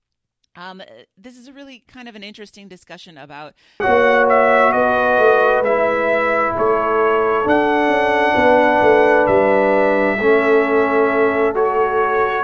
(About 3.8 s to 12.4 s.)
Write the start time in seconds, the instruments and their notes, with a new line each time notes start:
3.80 trombone F#4, horn C#5, trumpet F#5
3.86 tuba A#3
4.28 trumpet E5
4.72 tuba B3, horn B4, trumpet D#5
5.18 tuba A3
5.62 tuba G#3, trombone E4, trumpet E5
6.54 tuba A3, horn A4, trumpet C#5
7.44 trombone D4, tuba D4, trumpet F#5
7.88 tuba C#4
8.33 tuba B3, horn B4
8.82 tuba A3
9.26 tuba G3, trumpet E5
10.17 tuba A3, trombone C#4, horn A4
11.54 trombone F#4, trumpet C#5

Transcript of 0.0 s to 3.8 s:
Um, this is a really kind of an interesting discussion about